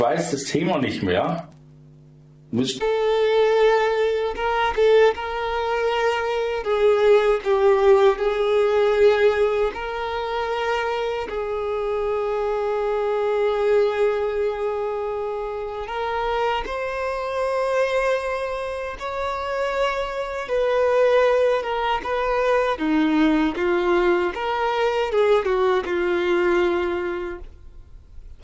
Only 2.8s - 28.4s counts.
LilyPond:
\new Staff \with { instrumentName = "violin" } { \time 4/4 \tempo 4 = 78 a'2 ais'8 a'8 ais'4~ | ais'4 gis'4 g'4 gis'4~ | gis'4 ais'2 gis'4~ | gis'1~ |
gis'4 ais'4 c''2~ | c''4 cis''2 b'4~ | b'8 ais'8 b'4 dis'4 f'4 | ais'4 gis'8 fis'8 f'2 | }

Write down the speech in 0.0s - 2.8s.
weiß das Thema nicht mehr, müsste